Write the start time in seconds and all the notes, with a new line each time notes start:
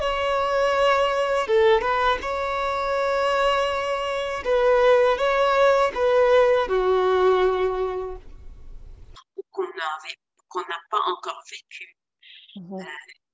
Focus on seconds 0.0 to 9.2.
0.00 C#5
1.47 A4
1.81 B4
2.21 C#5
4.44 B4
5.18 C#5
5.94 B4
6.68 F#4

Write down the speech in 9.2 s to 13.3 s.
ou qu'on n'a pas encore vécu. Mm-hmm